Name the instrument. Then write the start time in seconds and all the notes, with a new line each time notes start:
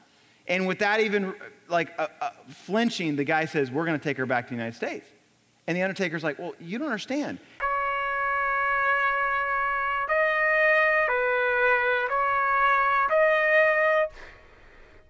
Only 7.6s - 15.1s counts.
trumpet
7.60 C#5
10.08 D#5
11.08 B4
12.09 C#5
13.10 D#5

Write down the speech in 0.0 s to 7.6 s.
and without even like uh, uh, flinching, the guy says, We're going to take her back to the United States. And the undertaker's like, Well, you don't understand.